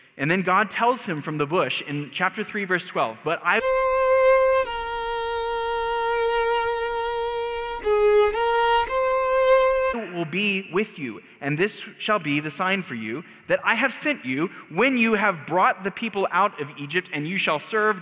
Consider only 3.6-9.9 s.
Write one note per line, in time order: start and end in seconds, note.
3.60 4.65 C5
4.65 7.81 A#4
7.83 8.33 G#4
8.33 8.86 A#4
8.88 9.93 C5